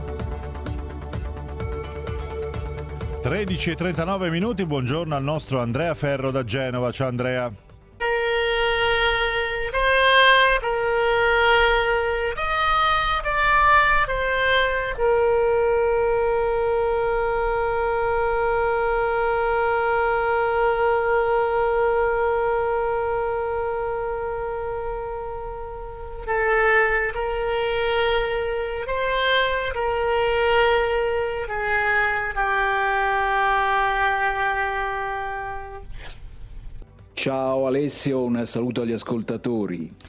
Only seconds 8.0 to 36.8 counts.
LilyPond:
\new Staff \with { instrumentName = "oboe" } { \time 4/4 \tempo 4 = 69 ais'2 c''4 ais'4~ | ais'4 dis''4 d''4 c''4 | ais'1~ | ais'1~ |
ais'1~ | ais'4 a'4 ais'2 | c''4 ais'2 gis'4 | g'1 | }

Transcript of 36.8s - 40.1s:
Ciao Alessio, un saluto agli ascoltatori.